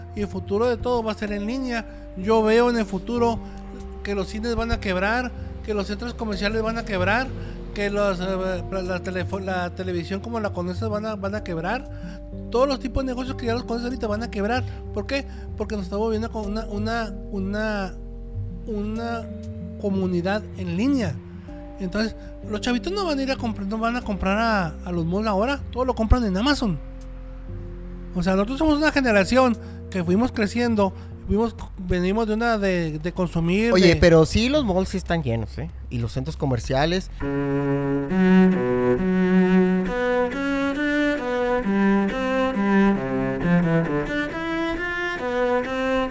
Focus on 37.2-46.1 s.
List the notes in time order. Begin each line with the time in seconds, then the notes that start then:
37.21 C#3
38.09 F#3
38.55 B2
38.97 F#3
39.87 B3
40.32 C#4
40.75 D4
41.18 B3
41.64 G3
42.11 C4
42.54 G3
42.95 C3
43.43 F3
43.63 E3
43.86 D3
44.06 D4
44.32 E4
44.77 F4
45.19 B3
45.65 C4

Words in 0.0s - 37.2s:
y el futuro de todo va a ser en línea. Yo veo en el futuro que los cines van a quebrar, que los centros comerciales van a quebrar, que los, eh, la televisión como la conoces van a, van a quebrar. Todos los tipos de negocios que ya los conoces ahorita van a quebrar. ¿Por qué? Porque nos estamos viendo con una, una, una, una comunidad en línea. Entonces, los chavitos no van a ir a comprar, no van a comprar a, a los malls ahora, todo lo compran en Amazon. O sea, nosotros somos una generación que fuimos creciendo, fuimos, venimos de una de, de consumir, Oye, de- pero sí los malls sí están llenos, ¿eh? Y los centros comerciales.